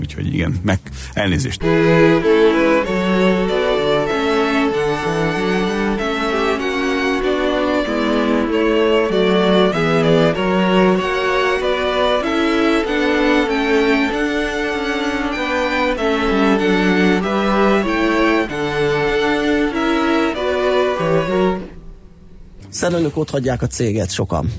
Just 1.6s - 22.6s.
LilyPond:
<<
  \new Staff \with { instrumentName = "violin" } { \time 4/4 \tempo 4 = 96 b'4 a'8 b'8 cis''4 d''4 | e''4 fis''2 e''4 | fis''4 d''2 cis''4 | d''4 e''8 d''8 cis''4 fis''4 |
d''4 e''4 fis''4 g''4 | fis''2 g''4 e''4 | fis''4 e''4 g''4 fis''4~ | fis''4 e''4 d''4 cis''4 | }
  \new Staff \with { instrumentName = "violin" } { \time 4/4 gis'4 e'4 a'2~ | a'2.~ a'8 g'8 | fis'2 e'2 | fis'4 gis'4 ais'4 cis''4 |
b'4 a'2.~ | a'2 b'4 a'4~ | a'4 b'4 cis''4 a'4~ | a'4 ais'4 b'4. ais'8 | }
  \new Staff \with { instrumentName = "viola" } { \time 4/4 e'4 cis'4 fis'2 | cis'4 d'2 cis'4~ | cis'4 d'4 b4 a4~ | a4 b4 fis'2~ |
fis'4 e'4 d'4 cis'4 | d'2. cis'4 | d'4 g'4 e'4 d'4~ | d'4 e'4 fis'4 g'8 fis'8 | }
  \new Staff \with { instrumentName = "cello" } { \time 4/4 e4 a8 gis8 fis4 b8 d8 | a4 d8 e8 fis8 g8 a4 | ais4 b4 gis4 a4 | fis4 e4 fis4 ais4 |
b4 cis'4 b4 a4 | d'4 cis'4 b4 a8 g8 | fis4 g4 a4 d4 | d'4 cis'4 b4 e8 fis8 | }
>>